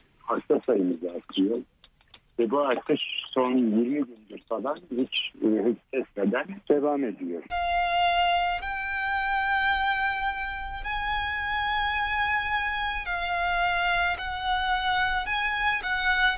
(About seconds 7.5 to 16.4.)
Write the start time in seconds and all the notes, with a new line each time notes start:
7.50 F5
8.61 G5
10.83 G#5
13.06 F5
14.18 F#5
15.26 G#5
15.82 F#5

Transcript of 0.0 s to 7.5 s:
hasta sayımız artıyor. Ve bu artış son 20 gündür falan hiç e, hız kesmeden devam ediyor.